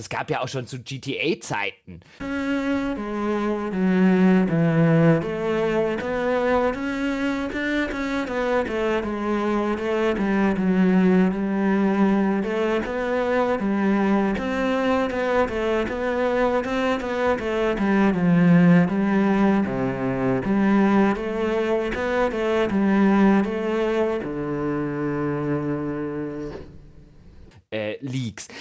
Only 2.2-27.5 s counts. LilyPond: \new Staff \with { instrumentName = "cello" } { \time 4/4 \tempo 4 = 79 cis'4 gis4 fis4 e4 | a4 b4 cis'4 d'8 cis'8 | b8 a8 gis4 a8 g8 fis4 | g4. a8 b4 g4 |
c'4 b8 a8 b4 c'8 b8 | a8 g8 f4 g4 c4 | g4 a4 b8 a8 g4 | a4 d2. | }